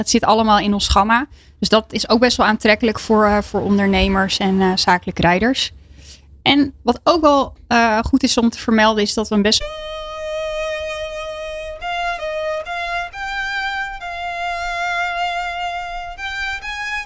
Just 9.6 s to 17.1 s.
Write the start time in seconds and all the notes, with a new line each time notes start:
9.60 D#5
11.81 F5
12.18 D#5
12.65 F5
13.12 G5
14.00 F5
16.17 G5
16.62 G#5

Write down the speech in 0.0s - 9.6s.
Het zit allemaal in ons gamma. Dus dat is ook best wel aantrekkelijk voor, eh, voor ondernemers en eh, zakelijk rijders. En wat ook wel eh, goed is om te vermelden, is dat we een best